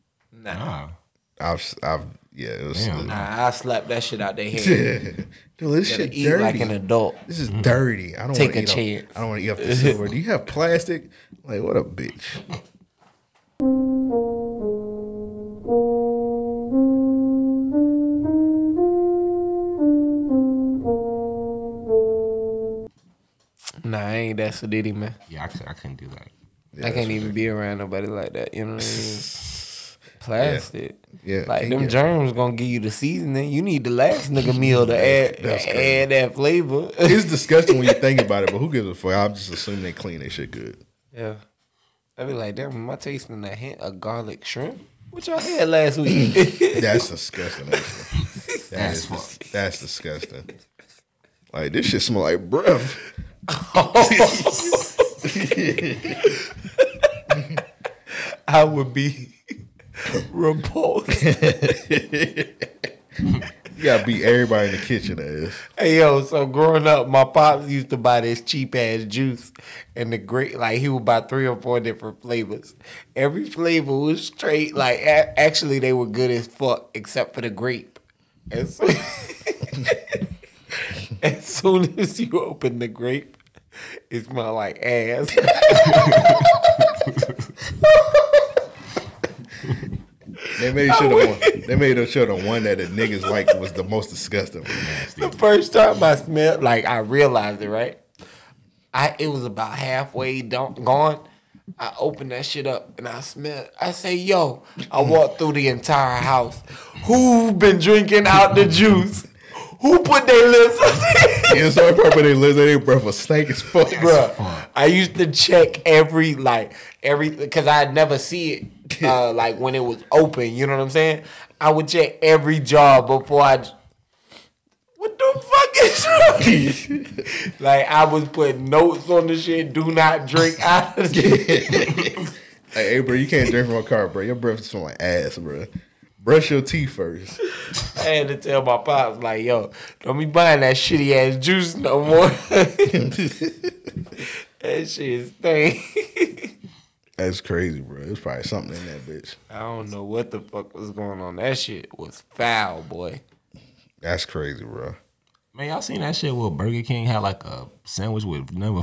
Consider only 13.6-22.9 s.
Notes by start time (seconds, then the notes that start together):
13.60 C4
14.09 A#3
14.59 G#3
15.67 A#3
16.70 C4
17.71 D4
18.23 D#4
18.76 F4
19.77 D4
20.28 C4
20.84 A#3
21.86 A3